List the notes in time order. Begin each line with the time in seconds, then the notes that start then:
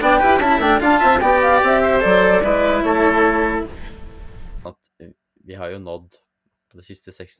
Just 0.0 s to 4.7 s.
0.00 B3 D4 D5 G5
0.19 E4 G4 B4
0.39 C#4 E4 E5 A5
0.59 A3 D4 G5
0.80 D4 F4 F5 A5
0.99 C4 E5
1.19 B3 G4 D5 G5
1.41 F5
1.62 C4 E5
1.82 C5
2.00 F#3 A4 D5
2.42 G#3 E4 B4
2.81 A3 A4 C#5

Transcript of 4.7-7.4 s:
at vi har jo nådd på de siste seks